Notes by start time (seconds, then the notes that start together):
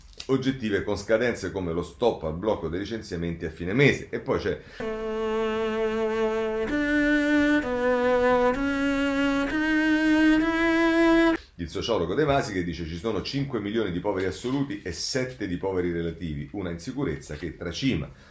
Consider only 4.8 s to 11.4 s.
4.80 A3
6.69 D4
7.62 B3
8.55 C#4
9.50 D#4
10.41 E4